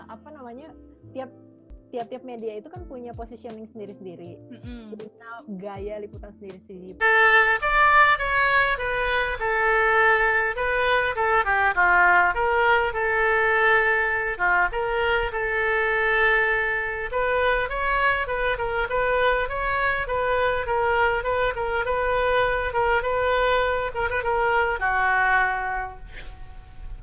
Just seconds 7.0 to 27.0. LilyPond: \new Staff \with { instrumentName = "oboe" } { \time 4/4 \tempo 4 = 101 a'4 d''4 cis''4 b'4 | a'2 b'4 a'8 g'8 | f'4 ais'4 a'2~ | a'8 f'8 ais'4 a'2~ |
a'4 b'4 cis''4 b'8 ais'8 | b'4 cis''4 b'4 ais'4 | b'8 ais'8 b'4. ais'8 b'4~ | b'8 ais'16 b'16 ais'4 fis'2 | }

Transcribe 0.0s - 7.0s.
apa namanya tiap tiap-tiap media itu kan punya positioning sendiri-sendiri, punya gaya liputan sendiri-sendiri,